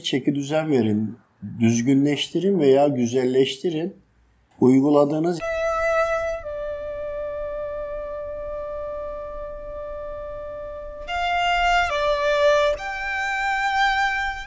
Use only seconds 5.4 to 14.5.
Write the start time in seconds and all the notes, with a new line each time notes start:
5.40 E5
6.43 D5
11.07 F5
11.89 D5
12.78 G5